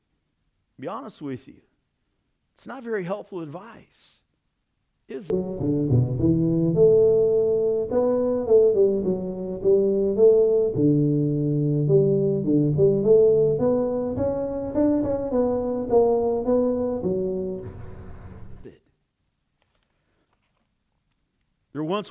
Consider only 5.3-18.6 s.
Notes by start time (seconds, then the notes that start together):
5.30 F#3
5.59 D3
5.90 B2
6.19 E3
6.74 A3
7.90 B3
8.46 A3
8.74 G3
9.04 F#3
9.62 G3
10.16 A3
10.75 D3
11.87 G3
12.44 D3
12.76 G3
13.02 A3
13.59 B3
14.16 C#4
14.74 D4
15.03 C#4
15.31 B3
15.89 A#3
16.45 B3
17.02 F#3